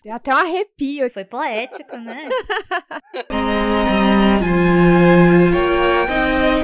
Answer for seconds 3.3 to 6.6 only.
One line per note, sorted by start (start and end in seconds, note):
3.30 3.86 G#3
3.30 4.39 C4
3.30 4.41 D#5
3.30 4.41 A#5
3.88 4.41 G3
4.39 5.52 F3
4.39 6.06 F4
4.39 5.52 G#5
4.46 5.52 C5
5.52 6.07 A#3
5.52 6.07 C#5
5.52 6.64 G5
6.07 6.63 C4
6.07 6.64 D#4
6.07 6.64 D#5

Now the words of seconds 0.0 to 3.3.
Deu até um arrepio. Foi poético, né?